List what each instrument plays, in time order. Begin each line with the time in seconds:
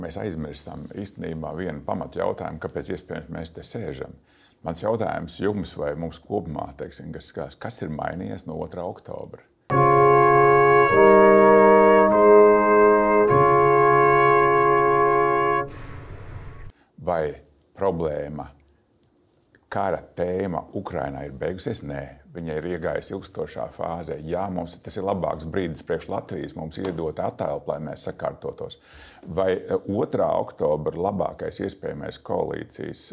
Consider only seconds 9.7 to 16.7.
9.70 tuba C#3, trombone F4, horn G#4, trumpet C#5
10.89 tuba G3, trombone D#4, horn A#4
12.09 tuba G#3, horn G#4, trumpet C5
13.27 tuba C#3, trombone F4, trumpet C#5